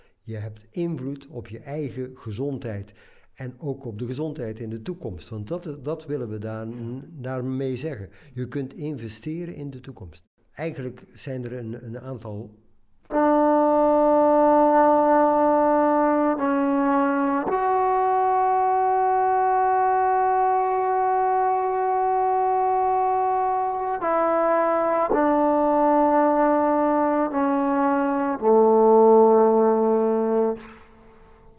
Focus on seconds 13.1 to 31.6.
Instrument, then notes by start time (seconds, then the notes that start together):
trombone
13.10 D4
16.37 C#4
17.47 F#4
24.01 E4
25.12 D4
27.31 C#4
28.39 A3